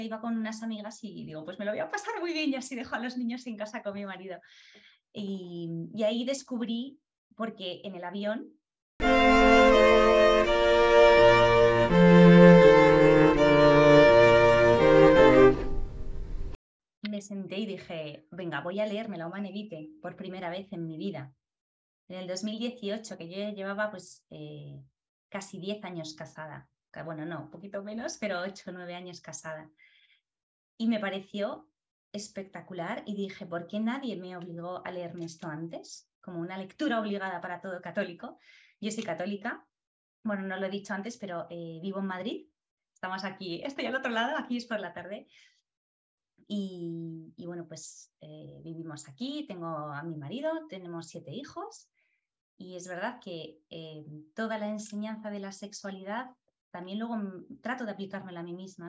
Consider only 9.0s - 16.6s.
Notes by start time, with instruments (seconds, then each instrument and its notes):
9.00 cello A3, viola C4, violin C5 F5
9.71 viola F4, violin D#5
10.44 cello A#3, violin A#4 D5
11.18 cello A#2
11.88 cello F3, violin A4 C5
12.63 cello D#3
13.35 cello D3, violin A#4 D5
14.08 cello A#2
14.77 cello D#3, viola G4, violin C5
15.14 cello C3, viola D#4, violin A4
15.35 violin G4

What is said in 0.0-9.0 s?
iba con unas amigas y digo, pues me lo voy a pasar muy bien y así dejo a los niños en casa con mi marido. Y, ahí descubrí, porque en el avión